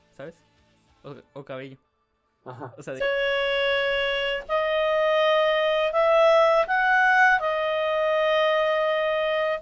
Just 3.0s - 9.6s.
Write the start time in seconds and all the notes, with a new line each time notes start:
3.00 C#5
4.48 D#5
5.92 E5
6.67 F#5
7.39 D#5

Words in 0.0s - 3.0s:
¿sabes? O, o cabello. Ajá. O sea, de